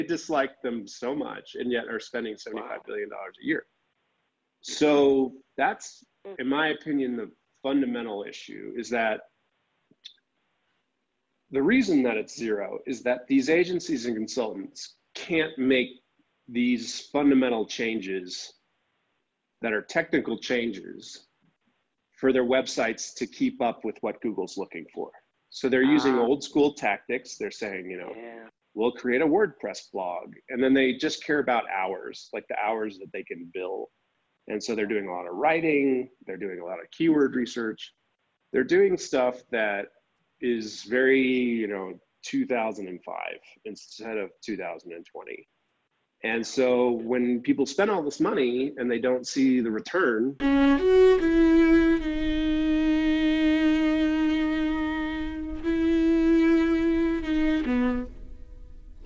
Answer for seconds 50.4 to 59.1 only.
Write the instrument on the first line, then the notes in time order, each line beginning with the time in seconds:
viola
50.40 C#4
50.78 F#4
51.19 E4
52.00 D#4
55.63 E4
57.22 D#4
57.65 B3